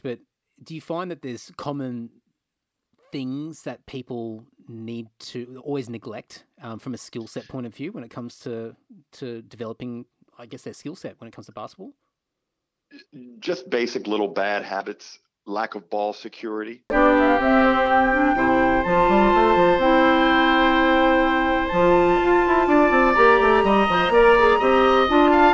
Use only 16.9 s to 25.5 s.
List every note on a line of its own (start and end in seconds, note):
16.90 17.39 B3
16.90 17.38 D4
16.90 18.35 G4
16.90 17.14 D5
17.18 17.27 E5
17.27 17.39 F5
17.39 18.34 C4
17.39 18.12 C4
17.39 17.63 E5
17.63 17.87 C5
17.89 18.83 G5
18.12 18.35 D4
18.34 18.82 C3
18.34 18.83 E4
18.34 22.68 C5
18.83 19.08 F3
18.83 19.80 F4
18.83 19.79 A5
19.08 19.32 G3
19.34 19.55 A3
19.55 19.77 F3
19.77 21.69 C4
19.77 21.72 E4
19.77 21.67 G5
21.67 22.19 F3
21.67 23.15 F4
21.67 23.11 A5
22.21 22.45 F4
22.46 22.67 E4
22.67 22.90 D4
22.67 23.64 D5
22.90 23.14 C4
23.13 23.40 A#3
23.13 23.87 G4
23.13 25.05 A#5
23.40 23.63 A3
23.63 23.87 G3
23.63 24.12 D#5
23.89 24.09 F3
23.89 24.13 C5
24.09 24.57 A#3
24.09 24.37 A#4
24.09 24.59 D5
24.38 24.60 G#4
24.59 25.09 C4
24.59 25.08 G4
24.59 25.30 D#5
25.08 25.53 D4
25.08 25.53 F4
25.08 25.53 A5
25.31 25.53 F5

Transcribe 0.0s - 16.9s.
But do you find that there's common things that people need to always neglect um, from a skill set point of view when it comes to to developing, I guess, their skill set when it comes to basketball? Just basic little bad habits, lack of ball security.